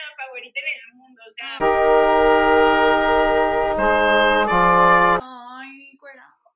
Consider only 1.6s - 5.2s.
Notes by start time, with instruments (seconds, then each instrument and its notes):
1.60 bassoon D#3, trombone D#4, saxophone G4, oboe A#4
3.77 bassoon G#3, saxophone G#4, oboe C5
4.46 bassoon F3, trombone F4, oboe D5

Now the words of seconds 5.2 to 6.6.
Ay, cuera.